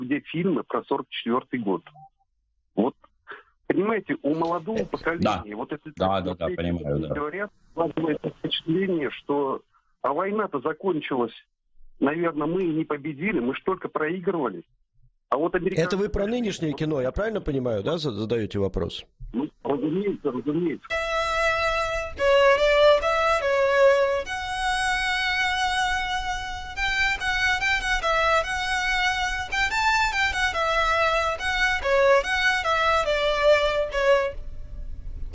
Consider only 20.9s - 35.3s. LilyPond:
\new Staff \with { instrumentName = "violin" } { \time 4/4 \tempo 4 = 143 e''2. cis''4 | d''4 e''4 cis''2 | fis''1~ | fis''2 g''4 fis''4 |
g''8 fis''8 e''4 fis''2~ | fis''8 g''8 a''4 g''8 fis''8 e''4~ | e''4 fis''4 cis''4 fis''4 | e''4 d''2 cis''4 | }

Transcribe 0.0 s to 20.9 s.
где фильмы про 44 год? Вот, понимаете, у молодого поколения, да. вот это да, да, да, понимаю, да. говорят, складывается впечатление, что а война-то закончилась, наверное, мы не победили, мы же только проигрывали. А вот американцы... Это вы про нынешнее кино, я правильно понимаю, да, задаете вопрос? Ну, разумеется, разумеется,